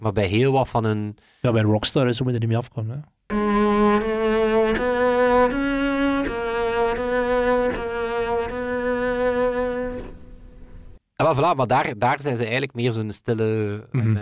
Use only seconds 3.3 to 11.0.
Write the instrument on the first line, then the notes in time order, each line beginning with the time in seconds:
cello
3.30 G#3
4.01 A3
4.77 B3
5.51 C#4
6.27 A#3
6.96 B3
7.75 A#3
8.50 B3